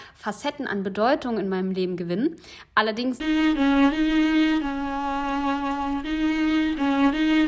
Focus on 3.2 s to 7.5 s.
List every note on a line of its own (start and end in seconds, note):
3.20 3.55 D#4
3.55 3.91 C#4
3.91 4.60 D#4
4.60 6.03 C#4
6.04 6.75 D#4
6.77 7.12 C#4
7.12 7.48 D#4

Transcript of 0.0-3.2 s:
Facetten an Bedeutung in meinem Leben gewinnen. Allerdings